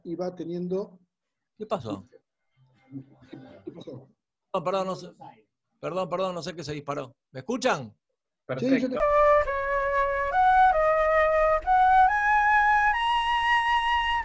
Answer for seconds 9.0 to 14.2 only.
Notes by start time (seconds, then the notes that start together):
9.00 D5
9.45 C#5
10.31 F#5
10.72 D#5
11.64 F#5
12.07 G#5
12.93 A#5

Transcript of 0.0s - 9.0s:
y va teniendo. ¿Qué pasó? ¿Qué, pasó? No, perdón, no sé. Perdón, perdón, no sé qué se disparó. ¿Me escuchan? Sí, yo te Perfecto.